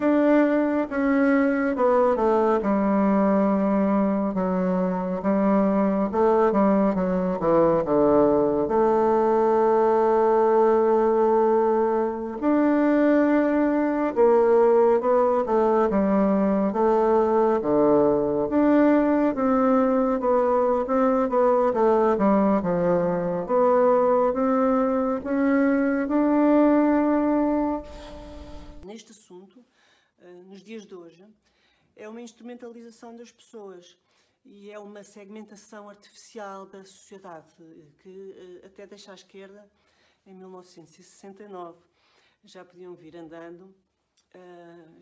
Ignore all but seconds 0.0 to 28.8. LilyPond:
\new Staff \with { instrumentName = "bassoon" } { \time 4/4 \tempo 4 = 69 d'4 cis'4 b8 a8 g4~ | g4 fis4 g4 a8 g8 | fis8 e8 d4 a2~ | a2~ a16 d'4.~ d'16~ |
d'16 ais4 b8 a8 g4 a8.~ | a16 d4 d'4 c'4 b8. | c'8 b8 a8 g8 f4 b4 | c'4 cis'4 d'2 | }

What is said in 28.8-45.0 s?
neste assunto, eh, nos dias de hoje, é uma instrumentalização das pessoas e é uma segmentação artificial da sociedade que eh, até deixa à esquerda, em 1969, já podiam vir andando, uh,